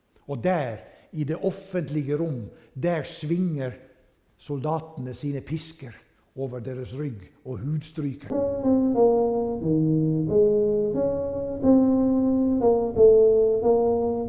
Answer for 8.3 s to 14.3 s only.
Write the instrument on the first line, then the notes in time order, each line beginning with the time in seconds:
tuba
8.30 C#4
8.63 C4
8.94 A#3
9.61 D#3
10.29 G#3
10.94 C#4
11.62 C4
12.60 A#3
12.96 A3
13.62 A#3